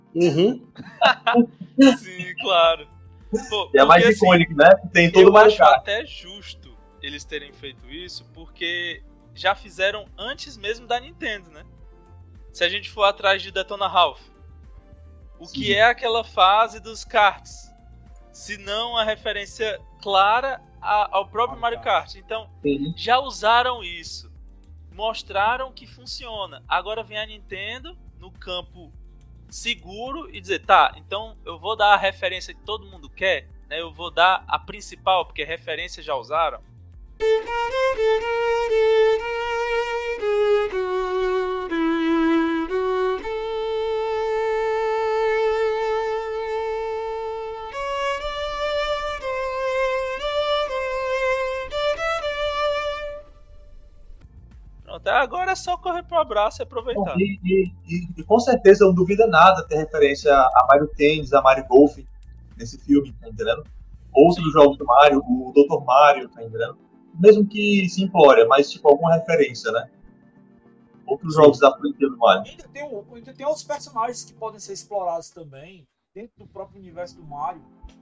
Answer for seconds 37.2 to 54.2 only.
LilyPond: \new Staff \with { instrumentName = "violin" } { \time 4/4 \tempo 4 = 120 a'8 ais'8 c''8 a'8 ais'4 a'4 | ais'2 gis'4 fis'4~ | fis'4 e'2 fis'4 | a'1~ |
a'1~ | a'4 cis''4 d''2 | c''2 d''4 c''4~ | c''4 d''8 e''8 d''2 | }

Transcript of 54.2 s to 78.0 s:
Pronto, agora é só correr pro abraço e aproveitar. E, e- e- e com certeza não duvida nada ter referência a Mario Tennis, a Mario Golf nesse filme, tá entendendo? Outros jogos do Mario, o Dr. Mario, tá entendendo? Mesmo que simplória, mas tipo alguma referência, né? Outros Sim. jogos da franquia do Mario. Ainda tem, ainda tem outros personagens que podem ser explorados também dentro do próprio universo do Mario.